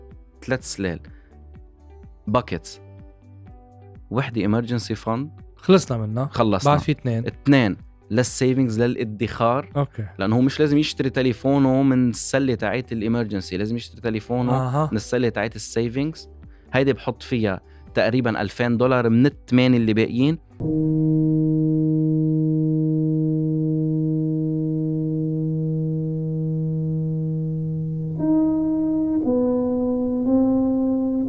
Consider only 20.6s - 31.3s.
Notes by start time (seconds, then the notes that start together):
20.60 D#3
28.19 D#4
29.24 B3
30.25 C4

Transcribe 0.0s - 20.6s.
ثلاث سلال. buckets وحدة emergency fund خلصنا منها خلصنا. بعد في اثنين. اثنين. لل savings للادخار. أوكي. لأنه هو مش لازم يشتري تليفونه من السلة تاعت ال emergency. لازم يشتري تليفونه أها. من السلة تاعت ال savings هيدي بحط فيها تقريبا 2000 دولار من الثمانية اللي باقيين.